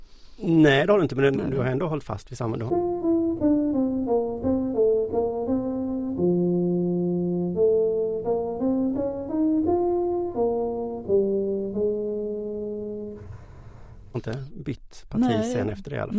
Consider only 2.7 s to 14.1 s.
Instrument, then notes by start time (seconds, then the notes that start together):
tuba
2.70 F4
3.01 E4
3.40 D4
3.73 C4
4.06 A#3
4.43 C4
4.74 A3
5.12 A#3
5.46 C4
6.17 F3
7.54 A3
8.24 A#3
8.59 C4
8.95 C#4
9.28 D#4
9.66 F4
10.34 A#3
11.08 G3
11.73 G#3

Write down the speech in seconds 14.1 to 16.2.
inte bytt parti Nej. sen efter det i alla fall.